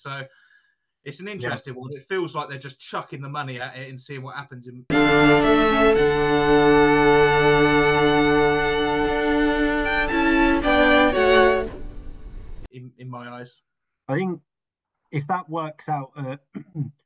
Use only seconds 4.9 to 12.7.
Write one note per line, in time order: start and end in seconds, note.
4.90 5.43 D3
4.90 5.68 D4
4.90 10.61 A4
4.90 5.42 F5
5.43 5.95 A3
5.43 5.94 E5
5.68 5.94 C#4
5.94 9.05 D3
5.94 10.11 D4
5.94 9.82 F#5
9.05 10.09 D4
9.84 10.07 G5
10.07 10.63 C#4
10.07 10.61 E4
10.07 10.59 A5
10.61 11.14 B3
10.61 11.12 D4
10.61 11.12 D5
10.61 11.13 G5
11.12 11.66 A3
11.12 11.64 F#4
11.12 11.64 C#5
11.12 11.65 F#5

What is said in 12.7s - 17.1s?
in, in my eyes. I think if that works out, uh,